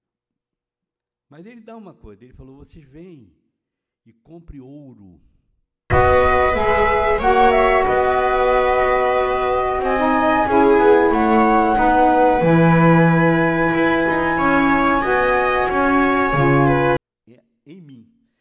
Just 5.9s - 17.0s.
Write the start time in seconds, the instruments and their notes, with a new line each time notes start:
5.90 double bass B3, saxophone F#4, viola B4, flute D#5
6.55 double bass G#3, saxophone G#4, flute E5
7.18 double bass A#3, saxophone F#4, viola C#5, flute F#5
7.51 flute E5
7.85 double bass B3, viola B4, flute D#5
9.79 double bass C4, viola D#5, flute G#5
9.97 saxophone D#4
10.46 double bass C#4, saxophone E4, viola G#4
10.79 double bass B3
11.11 double bass A3, viola C#5, flute F#5
11.74 double bass B3, saxophone D#4, viola B4
12.41 double bass E3, saxophone E4, flute G#5
13.73 double bass E4
14.08 double bass D#4
14.37 double bass C#4, viola C#5
15.00 double bass B3, saxophone F#4, viola D#5
15.69 double bass C#4, viola C#5
16.33 double bass C#3, saxophone F4
16.66 viola B4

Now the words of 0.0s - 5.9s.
Mas ele dá uma coisa, ele falou: vocês vêm e compre ouro